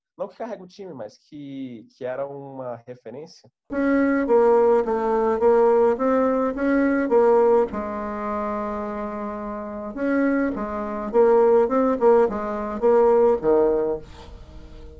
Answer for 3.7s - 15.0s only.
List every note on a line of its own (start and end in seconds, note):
3.70 4.27 C#4
4.27 4.84 A#3
4.85 5.39 A3
5.39 5.96 A#3
5.97 6.54 C4
6.55 7.08 C#4
7.08 7.66 A#3
7.72 9.94 G#3
9.94 10.51 C#4
10.55 11.11 G#3
11.11 11.68 A#3
11.68 11.96 C4
11.99 12.28 A#3
12.29 12.80 G#3
12.80 13.37 A#3
13.41 13.98 D#3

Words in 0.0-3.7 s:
Não que carrega o time, mas que, que era uma referência.